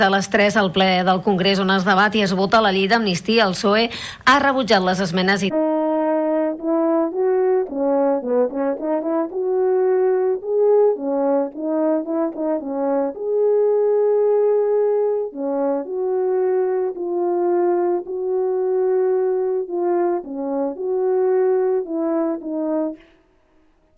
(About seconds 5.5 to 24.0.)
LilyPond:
\new Staff \with { instrumentName = "horn" } { \time 4/4 \tempo 4 = 110 dis'2 e'4 fis'4 | cis'4 b8 cis'8 dis'8 e'8 fis'4~ | fis'4 gis'4 cis'4 dis'4 | e'8 dis'8 cis'4 gis'2~ |
gis'2 cis'4 fis'4~ | fis'4 f'2 fis'4~ | fis'2 f'4 cis'4 | fis'2 e'4 dis'4 | }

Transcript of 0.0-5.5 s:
de les 3 al ple del Congrés on es debat i es vota la llei d'amnistia. El PSOE ha rebutjat les esmenes i